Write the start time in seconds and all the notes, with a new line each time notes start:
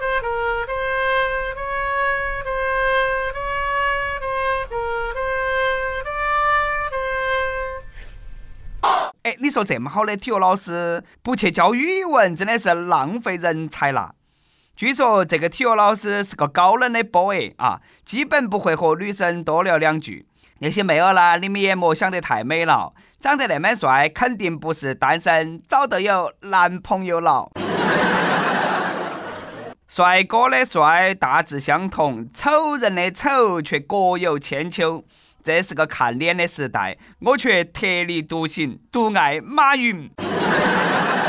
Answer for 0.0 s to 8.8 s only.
0.00 C5
0.22 A#4
0.67 C5
1.55 C#5
2.44 C5
3.33 C#5
4.20 C5
4.70 A#4
5.14 C5
6.04 D5
6.91 C5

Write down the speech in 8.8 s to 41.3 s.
哎，你说这么好的体育老师不去教语文，真的是浪费人才了。据说这个体育老师是个高冷的 boy 啊，基本不会和女生多聊两句。那些妹儿啦，你们也莫想得太美了，长得那么帅，肯定不是单身，早都有男朋友了。帅哥的帅大致相同，丑人的丑却各有千秋。这是个看脸的时代，我却特立独行，独爱马云。